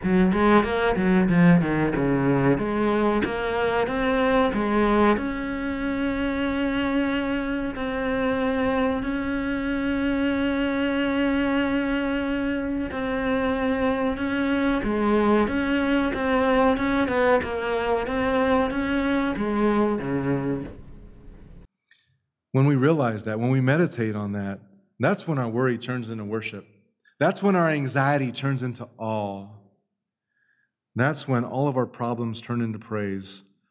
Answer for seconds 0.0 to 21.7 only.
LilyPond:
\new Staff \with { instrumentName = "cello" } { \time 4/4 \tempo 4 = 93 fis8 gis8 ais8 fis8 f8 dis8 cis4 | gis4 ais4 c'4 gis4 | cis'1 | c'2 cis'2~ |
cis'1 | c'2 cis'4 gis4 | cis'4 c'4 cis'8 b8 ais4 | c'4 cis'4 gis4 cis4 | }